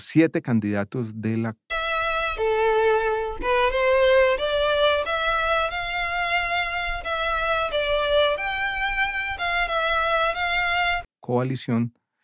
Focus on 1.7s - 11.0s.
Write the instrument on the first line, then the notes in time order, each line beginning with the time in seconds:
violin
1.70 E5
2.37 A4
3.42 B4
3.71 C5
4.38 D5
5.05 E5
5.70 F5
7.04 E5
7.71 D5
8.37 G5
9.38 F5
9.68 E5
10.34 F5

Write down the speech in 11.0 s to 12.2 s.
coalición,